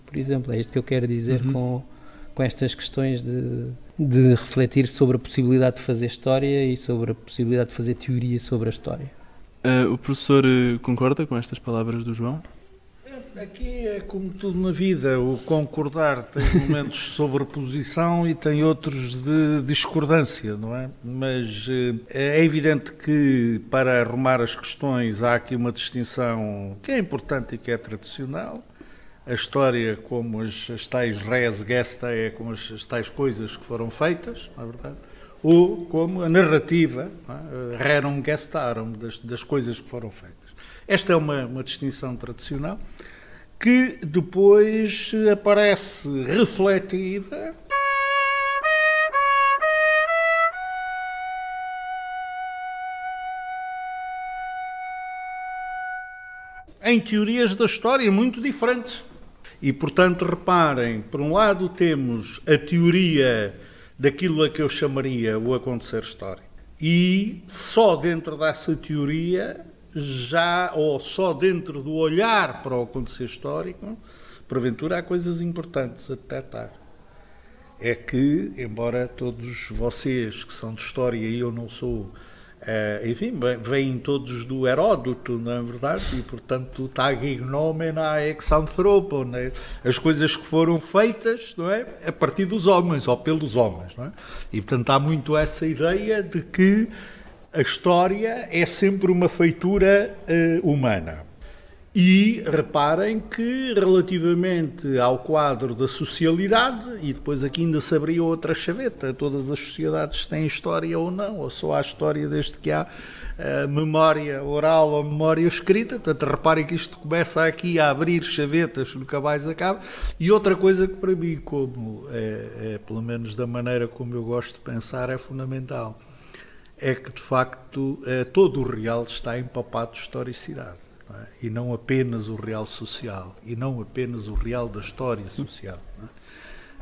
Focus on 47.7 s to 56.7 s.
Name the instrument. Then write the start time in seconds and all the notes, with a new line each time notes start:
trumpet
47.70 C#5
48.62 D#5
49.12 C#5
49.60 D#5
50.06 E5
50.51 F#5